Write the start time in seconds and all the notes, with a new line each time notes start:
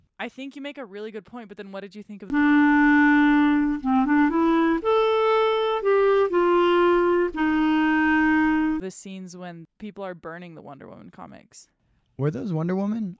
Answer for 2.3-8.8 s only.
2.30 D4
3.80 C4
4.05 D4
4.29 E4
4.82 A4
5.82 G4
6.30 F4
7.34 D#4